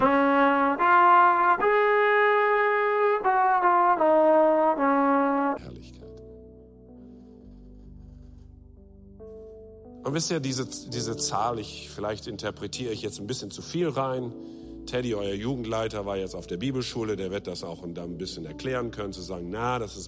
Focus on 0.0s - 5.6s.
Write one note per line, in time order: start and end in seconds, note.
0.00 0.78 C#4
0.78 1.58 F4
1.60 3.20 G#4
3.24 3.62 F#4
3.62 3.97 F4
3.97 4.76 D#4
4.76 5.56 C#4